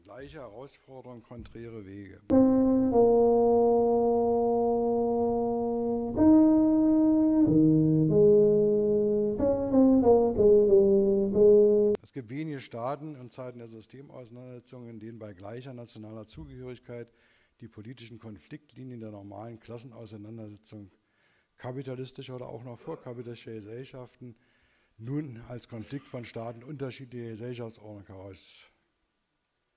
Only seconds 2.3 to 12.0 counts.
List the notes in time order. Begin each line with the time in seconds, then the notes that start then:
2.30 C4
2.92 A#3
6.16 D#4
7.46 D#3
8.09 G#3
9.39 C#4
9.71 C4
10.02 A#3
10.37 G#3
10.67 G3
11.33 G#3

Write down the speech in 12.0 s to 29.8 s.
Es gibt wenige Staaten in Zeiten der Systemauseinandersetzungen, in denen bei gleicher nationaler Zugehörigkeit die politischen Konfliktlinien der normalen Klassenauseinandersetzung kapitalistischer oder auch noch vorkapitalistischer Gesellschaften nun als Konflikt von Staaten unterschiedlicher Gesellschaftsordnung heraustreten.